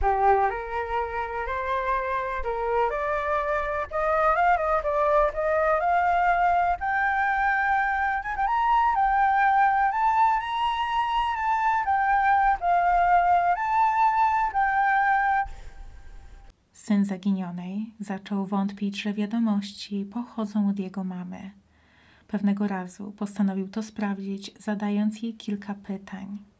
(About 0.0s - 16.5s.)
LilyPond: \new Staff \with { instrumentName = "flute" } { \time 4/4 \tempo 4 = 124 g'4 ais'2 c''4~ | c''4 ais'4 d''2 | dis''4 f''8 dis''8 d''4 dis''4 | f''2 g''2~ |
g''4 gis''16 g''16 ais''4 g''4.~ | g''8 a''4 ais''2 a''8~ | a''8 g''4. f''2 | a''2 g''2 | }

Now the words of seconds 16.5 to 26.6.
syn zaginionej, zaczął wątpić, że wiadomości pochodzą od jego mamy. Pewnego razu postanowił to sprawdzić, zadając jej kilka pytań.